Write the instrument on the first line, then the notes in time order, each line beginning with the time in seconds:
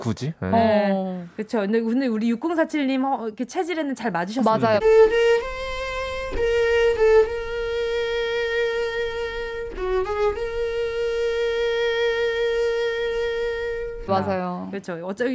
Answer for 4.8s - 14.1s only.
viola
4.81 A4
5.10 A#4
5.41 C5
6.36 A#4
6.96 A4
7.26 A#4
9.76 F#4
10.05 G#4
10.36 A#4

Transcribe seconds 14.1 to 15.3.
맞아요. 그렇죠. 어차피